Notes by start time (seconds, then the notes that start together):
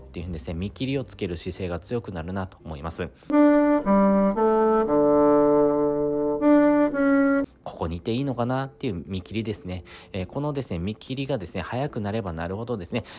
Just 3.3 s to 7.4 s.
3.30 D4
3.85 G3
4.34 A3
4.86 D3
6.39 D4
6.92 C#4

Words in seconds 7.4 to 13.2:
ここにいていいのかなっていう見切りですね。えー、このですね、見切りがですね、早くなればなるほどですね、